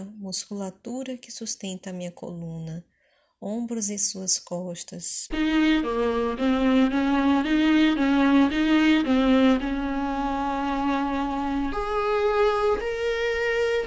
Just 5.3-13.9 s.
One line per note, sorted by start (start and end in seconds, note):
5.32 5.84 D#4
5.84 6.37 A#3
6.38 6.91 C4
6.91 7.44 C#4
7.44 7.96 D#4
7.96 8.49 C#4
8.50 9.04 D#4
9.05 9.58 C4
9.60 11.72 C#4
11.72 12.80 G#4
12.80 13.87 A#4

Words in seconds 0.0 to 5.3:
musculatura que sustenta a minha coluna, ombros e suas costas,